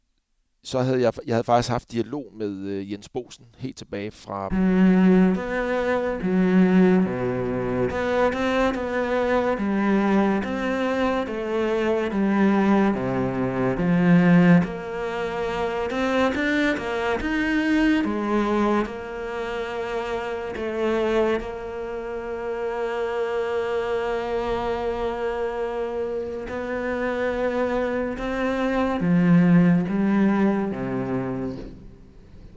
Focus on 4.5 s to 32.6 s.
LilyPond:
\new Staff \with { instrumentName = "cello" } { \time 4/4 \tempo 4 = 71 fis4 b4 fis4 b,4 | b8 c'8 b4 g4 c'4 | a4 g4 c4 f4 | ais4. c'8 d'8 ais8 dis'4 |
gis4 ais2 a4 | ais1~ | ais2 b2 | c'4 f4 g4 c4 | }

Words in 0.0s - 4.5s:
så havde jeg, jeg havde faktisk haft dialog med øh, Jens Bosen helt tilbage fra